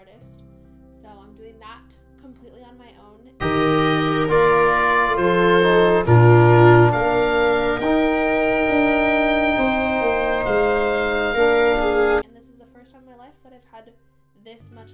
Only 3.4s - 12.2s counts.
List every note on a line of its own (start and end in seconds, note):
3.40 4.28 D#3
3.40 4.28 G4
3.40 5.19 A#4
3.40 4.27 D#5
4.28 5.16 A#3
4.28 5.61 F4
4.28 5.16 D5
5.16 6.05 F3
5.16 6.06 A4
5.16 6.05 C5
5.62 6.05 D#4
6.05 6.94 A#2
6.05 7.82 D4
6.05 6.92 F4
6.05 6.91 A#4
6.91 7.80 A#3
6.91 9.57 A#4
6.91 7.80 F5
7.80 8.68 D#4
7.80 11.36 D#4
7.80 10.45 G5
8.68 9.57 D4
9.57 10.01 C4
9.57 11.33 C5
10.01 10.45 A#3
10.45 11.34 G#3
10.45 12.21 F5
11.33 12.22 A#3
11.33 12.22 D4
11.33 11.77 A#4
11.79 12.22 G#4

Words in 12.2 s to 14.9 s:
and this is the first time in my life that I've had this much